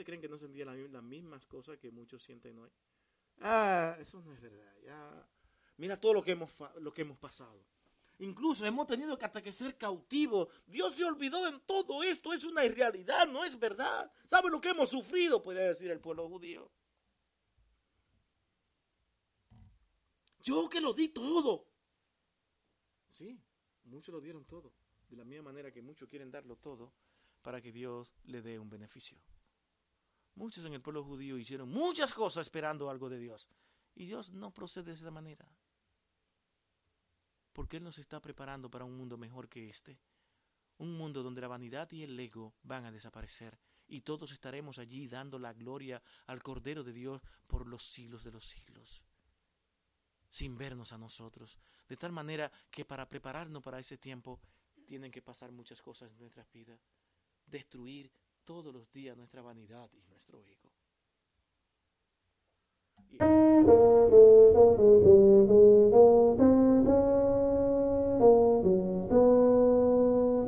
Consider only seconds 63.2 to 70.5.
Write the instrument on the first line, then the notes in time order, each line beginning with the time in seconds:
tuba
63.20 D#4
63.66 A#3
64.10 A3
64.54 A#3
64.77 G#3
65.03 G3
65.47 G#3
65.92 A#3
66.39 C4
66.85 C#4
68.20 A#3
68.63 F#3
69.10 B3